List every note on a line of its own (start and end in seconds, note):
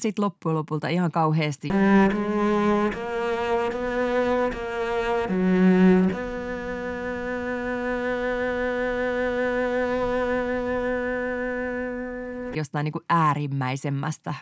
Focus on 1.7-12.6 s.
1.70 2.10 G3
2.12 2.92 G#3
2.93 3.71 A#3
3.71 4.51 B3
4.52 5.28 A#3
5.28 6.08 F#3
6.12 12.52 B3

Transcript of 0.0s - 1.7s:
sitten loppujen lopulta ihan kauheasti